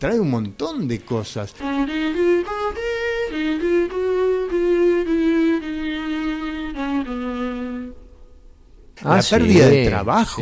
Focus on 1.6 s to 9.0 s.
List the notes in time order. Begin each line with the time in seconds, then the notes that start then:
1.60 C#4
1.87 D#4
2.14 F4
2.46 G#4
2.76 A#4
3.31 D#4
3.60 F4
3.91 F#4
4.50 F4
5.06 E4
5.61 D#4
6.74 C#4
7.05 B3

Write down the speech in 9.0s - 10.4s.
Ah, la pérdida de trabajo.